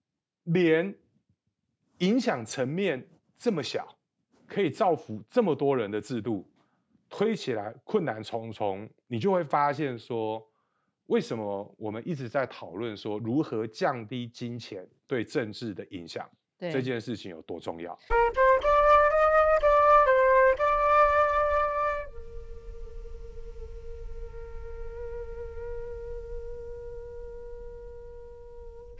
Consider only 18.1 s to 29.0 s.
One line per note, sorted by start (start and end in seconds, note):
18.10 18.32 A#4
18.36 18.60 C5
18.63 19.10 D5
19.10 19.60 D#5
19.61 20.06 D5
20.06 20.55 C5
20.58 22.06 D5
22.06 28.99 A#4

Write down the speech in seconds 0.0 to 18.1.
连影响层面这么小，可以造福这么多人的制度，推起来困难重重，你就会发现说，为什么我们一直在讨论说如何降低金钱对政治的影响？对这件事情有多重要。